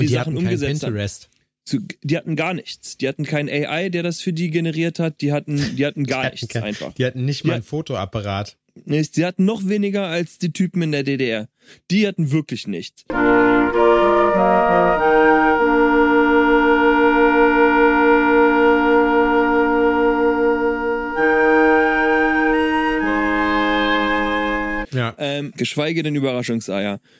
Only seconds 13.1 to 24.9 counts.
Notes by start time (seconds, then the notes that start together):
13.10 A#2 D4 F4 A#4
13.70 A#3 F4 A#4
13.76 D5
14.01 G#3
14.33 F#3 A#3 D#5
14.68 F3
14.95 D#3 D#4 G5
15.57 A#3 D4 F5
21.15 D#3 D#4 G5
22.52 A#5
22.99 G#3 C5 G#5